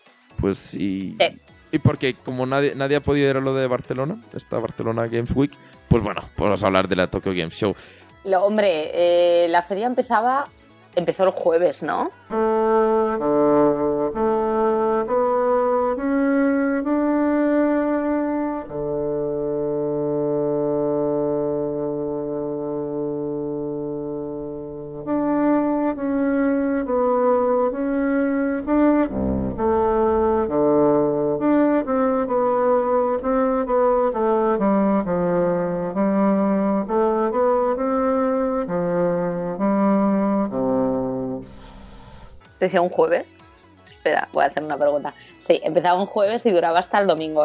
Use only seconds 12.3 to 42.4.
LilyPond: \new Staff \with { instrumentName = "bassoon" } { \time 4/4 \tempo 4 = 66 a4 d4 a4 b4 | cis'4 d'2 d4~ | d1~ | d2 d'4 cis'4 |
b4 cis'4 d'8 c,8 a4 | d4 d'8 c'8 b4 c'8 b8 | a8 g8 f4 g4 a8 b8 | c'4 f4 g4 c4 | }